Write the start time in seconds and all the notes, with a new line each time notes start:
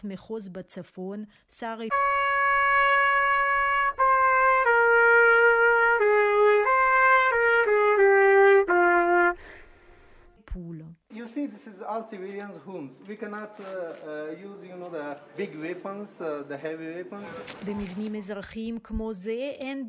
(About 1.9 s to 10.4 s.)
1.90 C#5
3.98 C5
4.65 A#4
5.99 G#4
6.65 C5
7.31 A#4
7.66 G#4
7.97 G4
8.68 F4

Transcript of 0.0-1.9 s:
מחוז בצפון, סארי